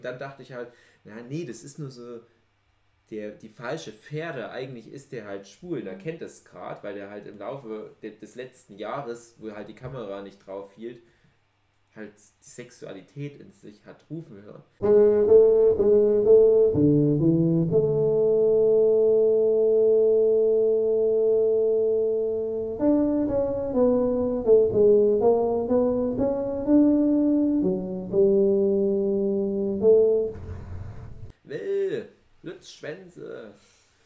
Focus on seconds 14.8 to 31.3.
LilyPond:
\new Staff \with { instrumentName = "tuba" } { \time 4/4 \tempo 4 = 124 gis4 a4 gis4 a4 | d4 e4 a2~ | a1~ | a1~ |
a8 d'4 cis'4 b4. | a8 gis4 ais4 b4 cis'8~ | cis'8 d'2 fis4 g8~ | g2. a4 | }